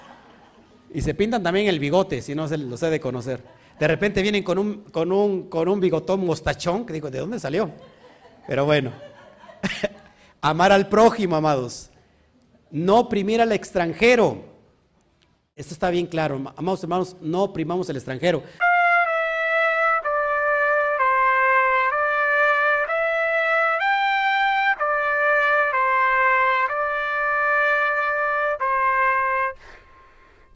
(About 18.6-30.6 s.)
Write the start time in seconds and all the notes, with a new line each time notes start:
18.60 F5
19.06 E5
20.03 D5
20.98 C5
21.91 D5
22.87 E5
23.79 G5
24.79 D5
25.72 C5
26.68 D5
28.60 C5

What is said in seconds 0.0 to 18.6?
Y se pintan también el bigote, si no se los he de conocer. De repente vienen con un, con un, con un bigotón mostachón, que digo, ¿de dónde salió? Pero bueno, amar al prójimo, amados. No oprimir al extranjero. Esto está bien claro, amados hermanos, no oprimamos el extranjero,